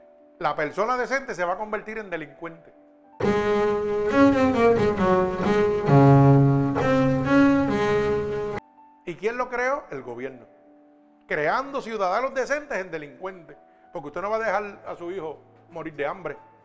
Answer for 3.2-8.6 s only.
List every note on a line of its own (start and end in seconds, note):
3.23 4.11 G#3
4.11 4.33 C#4
4.33 4.54 C4
4.54 4.76 A#3
4.77 4.98 G#3
4.98 5.43 F#3
5.44 5.88 G#3
5.88 6.77 C#3
6.81 7.25 C4
7.25 7.68 C#4
7.68 8.57 G#3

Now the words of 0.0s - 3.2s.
la persona decente se va a convertir en delincuente.